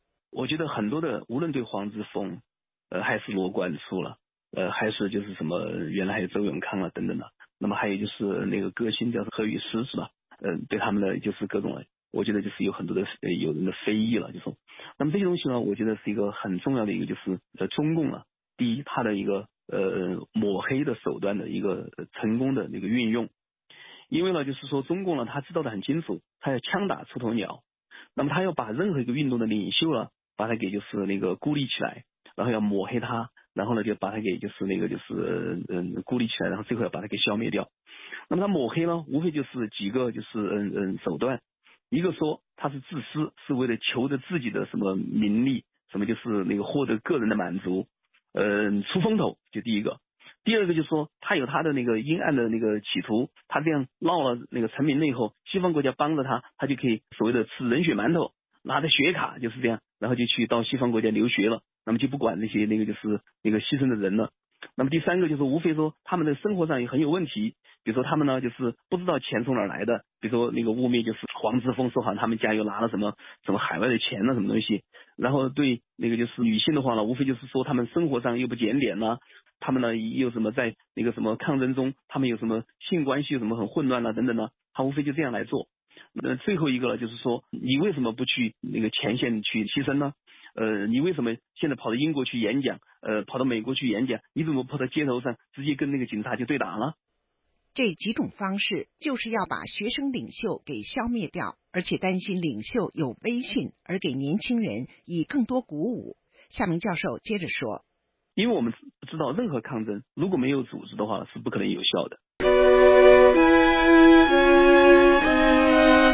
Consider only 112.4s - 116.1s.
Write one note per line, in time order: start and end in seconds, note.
112.40 113.34 B3
112.40 113.33 F#4
112.40 114.29 B4
112.40 113.34 D5
113.33 114.27 E4
113.33 114.26 E4
113.33 115.68 G#5
114.26 115.20 C#4
114.26 115.19 F4
114.26 115.23 C#5
115.19 116.12 D#4
115.19 116.14 D#5
115.25 116.14 C4
115.68 116.14 F#5